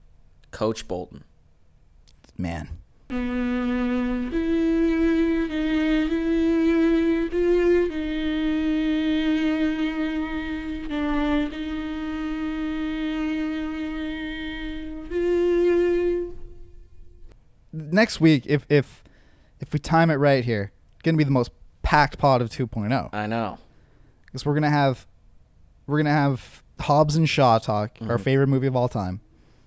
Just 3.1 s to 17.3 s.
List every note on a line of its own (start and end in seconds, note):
3.10 4.30 B3
4.32 5.49 E4
5.49 6.09 D#4
6.09 7.29 E4
7.32 7.89 F4
7.89 10.89 D#4
10.89 11.49 D4
11.51 15.10 D#4
15.10 16.30 F4